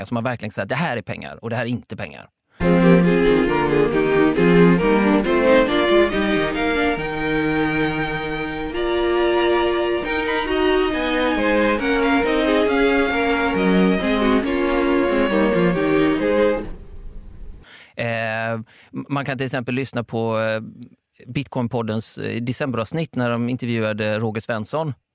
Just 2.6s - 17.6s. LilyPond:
<<
  \new Staff \with { instrumentName = "violin" } { \time 4/4 \tempo 4 = 137 f'8 g'8 gis'4 ais'8 gis'8 g'4 | gis'4 ais'4 c''4 d''4 | dis''4 f''4 g''2~ | g''2 ais''2~ |
ais''4 g''8 b''8 ais''4 gis''4~ | gis''4 fis''8 f''8 dis''4 f''4~ | f''4 dis''2 cis''4~ | cis''2. c''4 | }
  \new Staff \with { instrumentName = "violin" } { \time 4/4 c'4 f'2 dis'4 | f'4 dis'8 d'8 c'4 f'4 | g'4 ais'2.~ | ais'2 d''2~ |
d''4 ais'4 dis''2 | c''4 ais'4. gis'4. | ais'2 gis'8 fis'8 f'4~ | f'4 dis'8 f'8 g'4 gis'4 | }
  \new Staff \with { instrumentName = "viola" } { \time 4/4 gis8 ais8 c'4 ais2 | c'4 ais4 f'8 dis'8 d'8 f'8 | dis'4. d'8 dis'2~ | dis'2 f'2~ |
f'4 dis'4 fis'4 dis'4~ | dis'4 cis'4 dis'4 cis'4~ | cis'2 c'4 cis'4~ | cis'8 c'8 ais4 dis'2 | }
  \new Staff \with { instrumentName = "cello" } { \time 4/4 f4. dis8 d4 dis4 | f4 g4 a4 ais8 gis8 | g8 dis8 ais4 dis2~ | dis2 ais2~ |
ais4 dis'2 b4 | gis4 ais4 c'4 cis'4 | ais4 fis4 gis4 ais4~ | ais8 gis8 g8 f8 dis4 gis4 | }
>>